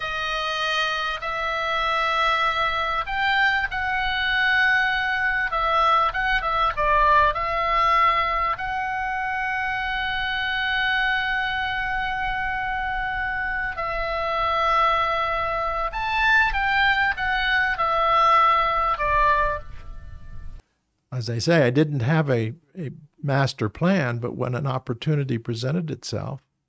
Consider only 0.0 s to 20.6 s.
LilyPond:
\new Staff \with { instrumentName = "oboe" } { \time 4/4 \tempo 4 = 98 dis''2 e''2~ | e''4 g''4 fis''2~ | fis''4 e''4 fis''8 e''8 d''4 | e''2 fis''2~ |
fis''1~ | fis''2~ fis''8 e''4.~ | e''2 a''4 g''4 | fis''4 e''2 d''4 | }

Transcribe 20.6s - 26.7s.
as I say, I didn't have a, a master plan, but when an opportunity presented itself,